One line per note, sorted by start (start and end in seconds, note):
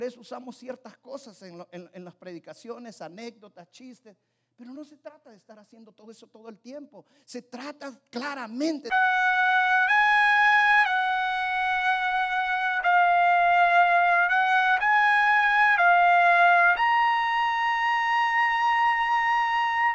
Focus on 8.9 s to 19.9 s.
8.90 9.88 F#5
9.88 10.85 G#5
10.85 12.82 F#5
12.83 14.29 F5
14.29 14.78 F#5
14.80 15.77 G#5
15.77 16.76 F5
16.76 19.94 A#5